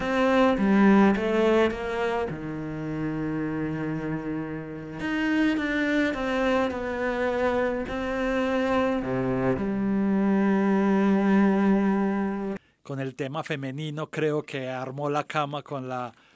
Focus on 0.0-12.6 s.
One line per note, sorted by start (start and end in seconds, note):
0.00 0.57 C4
0.58 1.15 G3
1.16 1.70 A3
1.70 2.27 A#3
2.30 5.00 D#3
5.00 5.57 D#4
5.57 6.14 D4
6.14 6.70 C4
6.70 7.84 B3
7.88 9.02 C4
9.02 9.57 C3
9.57 12.57 G3